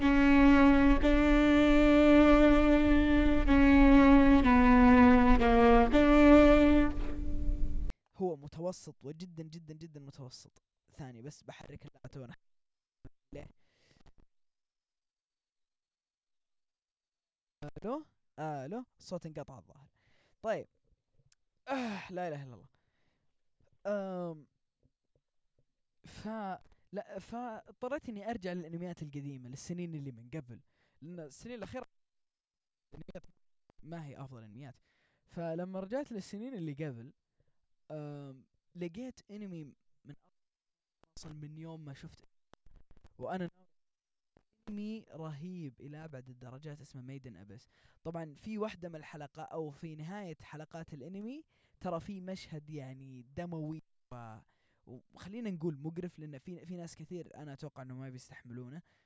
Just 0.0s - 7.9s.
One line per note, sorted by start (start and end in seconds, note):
0.00 0.98 C#4
1.01 3.46 D4
3.46 4.43 C#4
4.43 5.39 B3
5.39 5.88 A#3
5.92 6.90 D4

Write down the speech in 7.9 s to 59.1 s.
هو متوسط وجدا جدا جدا متوسط. ثاني بس بحرك اللابتوب وأنا ليه ألو؟ ألو؟ الصوت انقطع الظاهر. طيب. آه لا إله إلا الله. آم ف لا فاضطريت إني أرجع للأنميات القديمة للسنين اللي من قبل. لأن السنين الأخيرة ما هي أفضل انميات فلما رجعت للسنين اللي قبل لقيت أنمي من أصلا من يوم ما شفت. وأنا أنمي رهيب إلى أبعد الدرجات اسمه ميدن ابس طبعا في واحدة من الحلقات أو في نهاية حلقات الأنمي ترى في مشهد يعني دموي و وخلينا نقول مقرف لأن في في ناس كثير أنا أتوقع انه ما بيستحملونه.